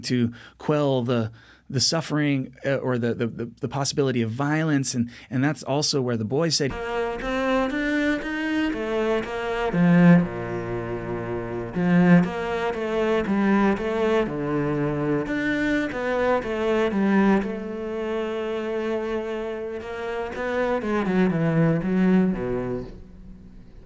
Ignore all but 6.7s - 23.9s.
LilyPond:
\new Staff \with { instrumentName = "cello" } { \time 4/4 \tempo 4 = 119 ais4 c'4 d'4 dis'4 | a4 ais4 f4 ais,4~ | ais,2 f4 ais4 | a4 g4 a4 d4~ |
d4 d'4~ d'16 b4 a8.~ | a16 g4 a2~ a8.~ | a2 ais4 b4 | gis8 fis8 e4 fis4 b,4 | }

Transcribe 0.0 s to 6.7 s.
to quell the the suffering uh, or the, the, the possibility of violence. And and that's also where the boy said